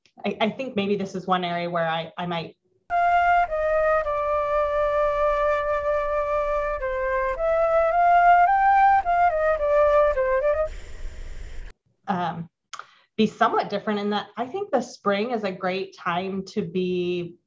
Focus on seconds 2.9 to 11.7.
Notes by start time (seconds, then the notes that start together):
2.90 F5
3.48 D#5
4.04 D5
6.80 C5
7.36 E5
7.91 F5
8.46 G5
9.04 F5
9.30 D#5
9.58 D5
10.15 C5
10.41 D5
10.53 D#5